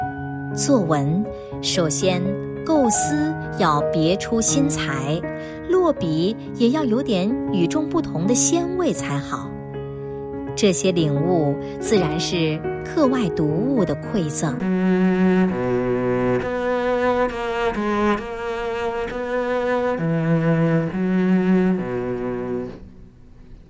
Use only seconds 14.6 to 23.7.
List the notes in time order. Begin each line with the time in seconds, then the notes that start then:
14.60 F#3
15.50 B2
16.42 B3
17.30 A#3
17.75 G#3
18.18 A#3
19.10 B3
19.98 E3
20.92 F#3
21.78 B2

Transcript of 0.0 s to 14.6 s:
作文首先构思要别出心裁，落笔也要有点与众不同的鲜味才好。这些领悟自然是课外读物的馈赠。